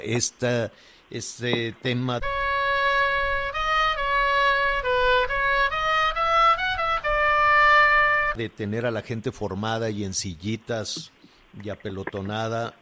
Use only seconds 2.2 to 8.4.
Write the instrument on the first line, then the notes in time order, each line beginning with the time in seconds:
oboe
2.22 C#5
3.53 D#5
3.96 C#5
4.83 B4
5.28 C#5
5.70 D#5
6.14 E5
6.57 F#5
6.77 E5
7.03 D5